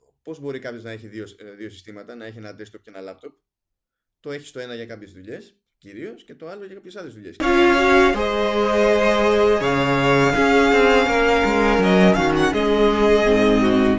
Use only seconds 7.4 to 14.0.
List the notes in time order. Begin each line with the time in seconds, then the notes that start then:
7.40 C#4 F4 C#5 F5
7.77 F#4
8.13 G#3 G#4 C5 D#5
9.60 C#3 C#5 F5
10.34 C#4 G#4
10.72 C4
11.06 A#3 A#4
11.44 G#3
11.78 F#3 D#5
12.14 D#3 F#4 F5
12.36 F#5
12.53 G#3 G#4 D#5
13.24 G#2 C4
13.61 F#4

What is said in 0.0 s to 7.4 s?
πώς μπορεί κάποιος να έχει δύο, ε, δύο συστήματα, να έχει ένα desktop και ένα laptop το έχεις το ένα για κάποιες δουλειές, κυρίως, και το άλλο για κάποιες άλλες δουλειές,